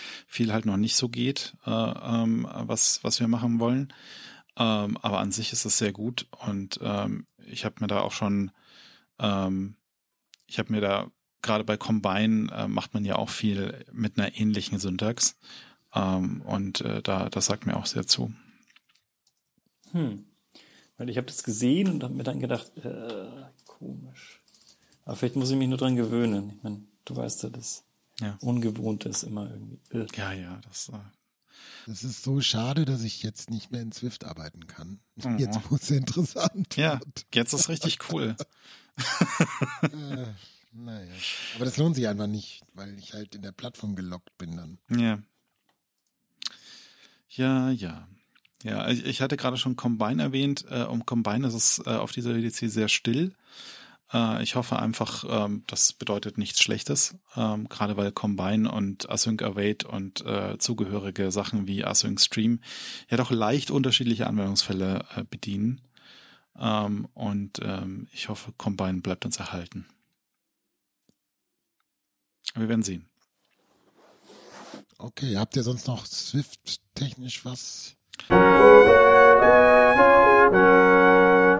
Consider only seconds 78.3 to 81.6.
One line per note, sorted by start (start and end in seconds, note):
78.30 78.56 F#3
78.30 78.85 C#4
78.30 78.58 A#4
78.30 79.39 F#5
78.58 78.85 G#3
78.58 78.84 B4
78.84 79.41 A#3
78.84 79.96 F#4
78.84 79.38 C#5
79.38 79.95 B3
79.38 79.94 D#5
79.38 80.50 G#5
79.95 80.50 C#4
79.95 80.51 F4
79.95 80.23 C#5
80.23 80.51 G#4
80.50 81.59 F#3
80.50 81.59 C#4
80.50 81.59 A#4
80.50 81.59 F#5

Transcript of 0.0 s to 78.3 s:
viel halt noch nicht so geht, äh, ähm, was, was wir machen wollen. Ähm, aber an sich ist es sehr gut und ähm, ich habe mir da auch schon, ähm, ich habe mir da gerade bei Combine äh, macht man ja auch viel mit einer ähnlichen Syntax. Ähm, und äh, da, das sagt mir auch sehr zu. Hm. Weil ich habe das gesehen und habe mir dann gedacht, äh, komisch. Aber vielleicht muss ich mich nur dran gewöhnen. Ich meine, du weißt ja, das ja. Ungewohnte ist immer irgendwie. Äh. Ja, ja, das. Äh das ist so schade, dass ich jetzt nicht mehr in Swift arbeiten kann. Oh. Jetzt wo es interessant Ja, jetzt ist richtig cool. äh, naja. Aber das lohnt sich einfach nicht, weil ich halt in der Plattform gelockt bin dann. Ja. Ja, ja. Ja, ich hatte gerade schon Combine erwähnt. Äh, um Combine ist es äh, auf dieser WDC sehr still. Äh, ich hoffe einfach, ähm, das bedeutet nichts Schlechtes, ähm, gerade weil Combine und Async Await und zugehörige Sachen wie Async Stream ja doch leicht unterschiedliche Anwendungsfälle bedienen. Ähm, und ich hoffe, Combine bleibt uns erhalten. Wir werden sehen. Okay, habt ihr sonst noch Swift-technisch was?